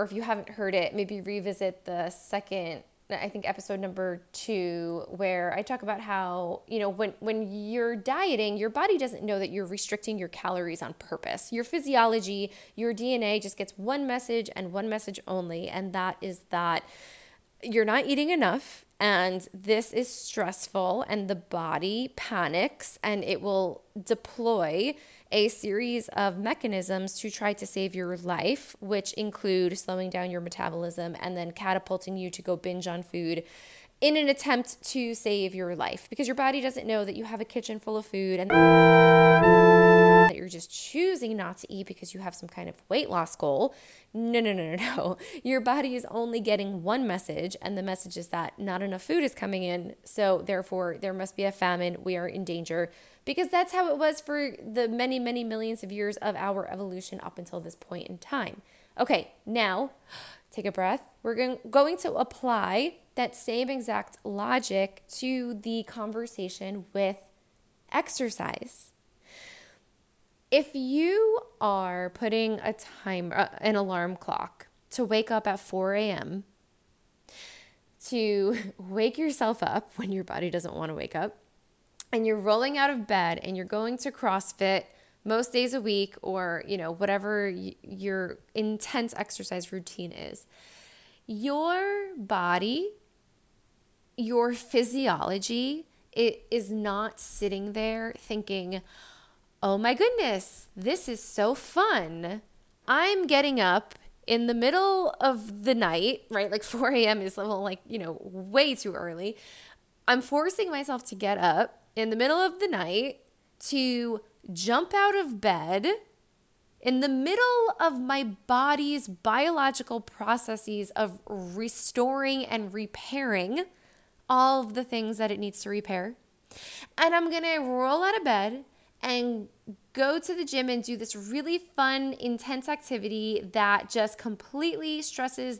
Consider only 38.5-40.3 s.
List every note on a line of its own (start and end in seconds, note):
38.50 39.41 E3
38.50 40.29 E4
38.50 39.38 A#4
38.50 39.41 G5
39.38 40.29 F3
39.38 40.28 A4
39.38 40.29 A5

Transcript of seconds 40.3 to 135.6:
that you're just choosing not to eat because you have some kind of weight loss goal. No, no, no, no, no. Your body is only getting one message, and the message is that not enough food is coming in. So, therefore, there must be a famine. We are in danger because that's how it was for the many, many millions of years of our evolution up until this point in time. Okay, now take a breath. We're going to apply that same exact logic to the conversation with exercise. If you are putting a timer, uh, an alarm clock to wake up at 4 a.m., to wake yourself up when your body doesn't want to wake up, and you're rolling out of bed and you're going to CrossFit most days a week or, you know, whatever y- your intense exercise routine is, your body your physiology it is not sitting there thinking, oh my goodness, this is so fun. I'm getting up in the middle of the night, right? Like 4 a.m. is well, like, you know, way too early. I'm forcing myself to get up in the middle of the night to jump out of bed in the middle of my body's biological processes of restoring and repairing all of the things that it needs to repair. And I'm going to roll out of bed and go to the gym and do this really fun, intense activity that just completely stresses